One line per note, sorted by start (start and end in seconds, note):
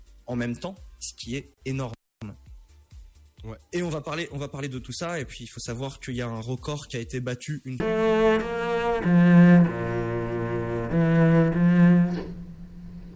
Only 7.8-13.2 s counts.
7.80 8.40 A3
8.40 9.02 A#3
9.04 9.66 F3
9.67 10.90 A#2
10.90 11.51 E3
11.54 12.16 F3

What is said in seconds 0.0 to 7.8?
en même temps, ce qui est énorme. Ouais. Et on va parler, on va parler de tout ça. Et puis il faut savoir qu'il y a un record qui a été battu une